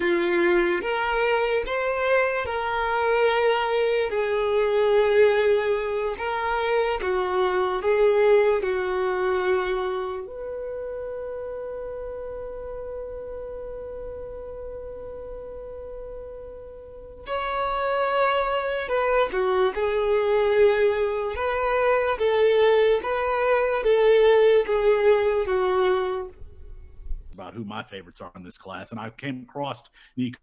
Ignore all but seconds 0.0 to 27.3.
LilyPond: \new Staff \with { instrumentName = "violin" } { \time 4/4 \tempo 4 = 73 f'4 ais'4 c''4 ais'4~ | ais'4 gis'2~ gis'8 ais'8~ | ais'8 fis'4 gis'4 fis'4.~ | fis'8 b'2.~ b'8~ |
b'1~ | b'4 cis''2 b'8 fis'8 | gis'2 b'4 a'4 | b'4 a'4 gis'4 fis'4 | }